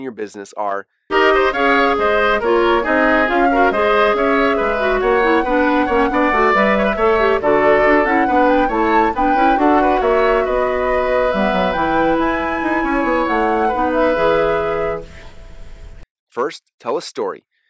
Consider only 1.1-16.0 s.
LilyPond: <<
  \new Staff \with { instrumentName = "flute" } { \time 4/4 \tempo 4 = 138 dis''4 f''4 dis''4 cis''4 | dis''4 f''4 dis''4 e''4~ | e''4 fis''2.~ | fis''8 e''2 d''4. |
fis''4 g''8 a''4 g''4 fis''8~ | fis''8 e''4 dis''2 e''8~ | e''8 g''4 gis''2~ gis''8 | fis''4. e''2~ e''8 | }
  \new Staff \with { instrumentName = "oboe" } { \time 4/4 ais'8 c''8 cis''4 c''4 ais'4 | gis'4. ais'8 c''4 cis''4 | b'4 cis''4 b'4 cis''8 d''8~ | d''4 cis''16 b'16 cis''4 a'4.~ |
a'8 b'4 cis''4 b'4 a'8 | b'8 cis''4 b'2~ b'8~ | b'2. cis''4~ | cis''4 b'2. | }
  \new Staff \with { instrumentName = "clarinet" } { \time 4/4 g'4 gis'2 f'4 | dis'4 f'8 fis'8 gis'2~ | gis'8 fis'4 e'8 d'4 cis'8 d'8 | fis'8 b'4 a'8 g'8 fis'4. |
e'8 d'4 e'4 d'8 e'8 fis'8~ | fis'2.~ fis'8 b8~ | b8 e'2.~ e'8~ | e'4 dis'4 gis'2 | }
  \new Staff \with { instrumentName = "bassoon" } { \time 4/4 dis'4 cis'4 gis4 ais4 | c'4 cis'4 gis4 cis'4 | gis4 ais4 b4 ais8 b8 | a8 g4 a4 d4 d'8 |
cis'8 b4 a4 b8 cis'8 d'8~ | d'8 ais4 b2 g8 | fis8 e4 e'4 dis'8 cis'8 b8 | a4 b4 e2 | }
>>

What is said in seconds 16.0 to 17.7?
first, tell a story.